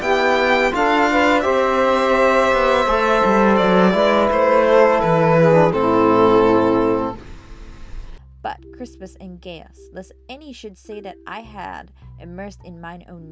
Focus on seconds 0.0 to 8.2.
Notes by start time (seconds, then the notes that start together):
0.00 B3 E4 G4 G5
0.71 D4 F4 A4 F5
1.11 B4
1.40 C4 G4 C5 E5
2.52 B3
2.86 A3 A4
3.24 G3
3.56 F#3 D5
3.91 G#3 E4 B4
4.31 A3 C5
4.68 A4
5.00 E3 B4
5.38 G#4
5.53 D4
5.72 A2 C4 E4 A4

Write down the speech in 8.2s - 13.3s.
but Crispus and Gaius, lest any should say that I had immersed in mine own